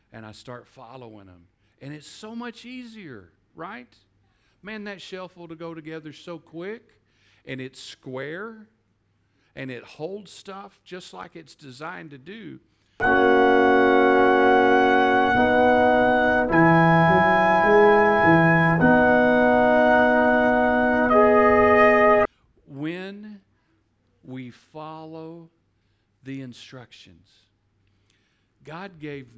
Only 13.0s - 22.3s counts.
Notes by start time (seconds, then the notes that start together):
13.00 A#3 C#4 F#4 F#5
15.33 B3 D#4 B4
16.48 E3 E4 G#5
17.07 F#3
17.63 G#3
18.23 E3
18.80 B3 D#4 F#5
21.09 G#4 D#5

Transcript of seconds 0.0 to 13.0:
and I start following them. And it's so much easier, right? Man, that shelf will go together so quick and it's square and it holds stuff just like it's designed to do